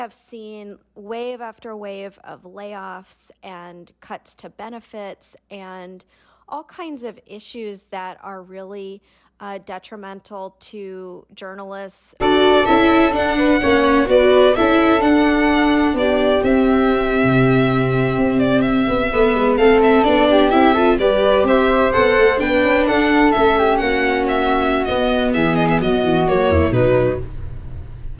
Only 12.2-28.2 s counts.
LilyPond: <<
  \new Staff \with { instrumentName = "violin" } { \time 4/4 \tempo 4 = 128 d''4 e''4 fis''2 | d''4 e''4 fis''2 | d''4 e''2.~ | e''4~ e''16 d''8 e''2 f''16~ |
f''16 e''8 d''4 e''4 d''4 e''16~ | e''8. fis''4 g''4 fis''4 e''16~ | e''8. fis''4 e''4~ e''16 dis''4 | e''8 dis''16 e''16 dis''4 cis''4 b'4 | }
  \new Staff \with { instrumentName = "flute" } { \time 4/4 a'2~ a'8 b'8 cis''4 | b'4 a'2. | g'1~ | g'2~ g'8. b'4 a'16~ |
a'4~ a'16 g'4 a'8 b'4 c''16~ | c''4.~ c''16 b'4 a'4~ a'16~ | a'16 g'8 fis'2.~ fis'16 | gis'4 fis'4. e'8 dis'4 | }
  \new Staff \with { instrumentName = "viola" } { \time 4/4 fis'4 e'4 d'4 cis'4 | fis'4 e'4 d'2~ | d'4 c'2.~ | c'2~ c'8. b4 c'16~ |
c'8. d'4 e'8 f'8 g'4~ g'16~ | g'8. a'4 d'2 cis'16~ | cis'2. b4~ | b2 ais4 fis4 | }
  \new Staff \with { instrumentName = "tuba" } { \time 4/4 d'4 cis'4 d'4 ais4 | b4 cis'4 d'2 | b4 c'4.~ c'16 c4~ c16~ | c8. c'4. b8 a8 gis8 a16~ |
a8. b4 c'4 g4 c'16~ | c'8. b8 a8 b8 cis'8 d'4 a16~ | a8. ais2~ ais16 b4 | e4 fis8 e8 fis8 e,8 b,4 | }
>>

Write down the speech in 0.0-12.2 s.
have seen wave after wave of layoffs and cuts to benefits and all kinds of issues that are really uh, detrimental to journalists'